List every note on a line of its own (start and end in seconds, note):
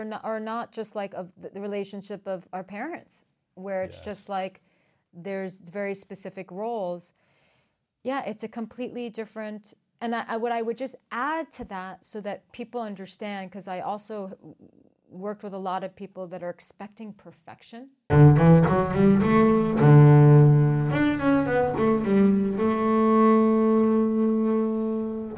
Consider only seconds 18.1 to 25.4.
18.10 18.37 D3
18.37 18.65 E3
18.68 18.94 F#3
18.94 19.22 G3
19.22 19.78 A3
19.79 20.91 D3
20.91 21.19 D4
21.19 21.45 C#4
21.45 21.73 B3
21.77 22.04 A3
22.04 22.58 G3
22.58 25.37 A3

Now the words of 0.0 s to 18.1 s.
not, or not just like of the the relationship of our parents, where it's Yes. just like there's very specific roles. Yeah, it's a completely different. And I, I, what I would just add to that, so that people understand, because I also worked with a lot of people that are expecting perfection,